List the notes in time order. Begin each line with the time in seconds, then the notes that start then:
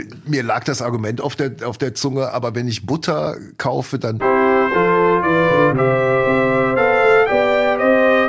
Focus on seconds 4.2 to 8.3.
4.20 C4 E4 G4 C5
4.72 F3 F4 A4
5.21 E3 B4 D5
5.50 D3
5.71 C3 G4 C5
5.77 E5
6.25 C4
6.76 B3 A4 F5
7.01 A3
7.26 B3 G4 D5 G5
7.78 C4 C5 D#5